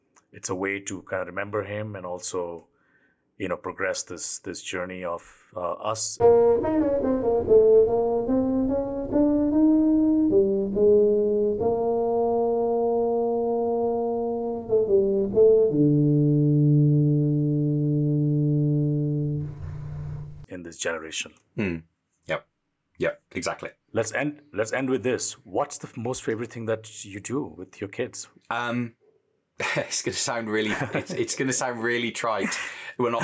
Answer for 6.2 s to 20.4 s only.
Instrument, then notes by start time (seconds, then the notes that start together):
tuba
6.20 A#3
6.63 D#4
6.80 C#4
7.03 C4
7.22 A#3
7.48 A3
7.87 A#3
8.27 C4
8.68 C#4
9.12 D4
9.51 D#4
10.30 G3
10.75 G#3
11.60 A#3
14.69 A3
14.87 G3
15.33 A3
15.70 D3